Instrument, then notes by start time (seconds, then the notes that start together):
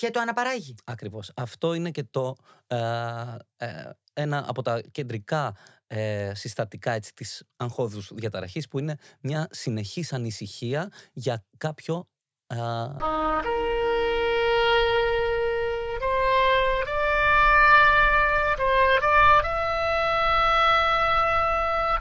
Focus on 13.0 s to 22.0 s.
oboe
13.00 D#4
13.44 A#4
16.00 C5
16.85 D5
18.58 C5
19.00 D5
19.43 E5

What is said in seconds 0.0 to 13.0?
και το αναπαράγει. Ακριβώς. Αυτό είναι και το ε, ε, ένα από τα κεντρικά ε, συστατικά έτσι, της αγχώδους διαταραχής που είναι μια συνεχής ανησυχία για κάποιο ε,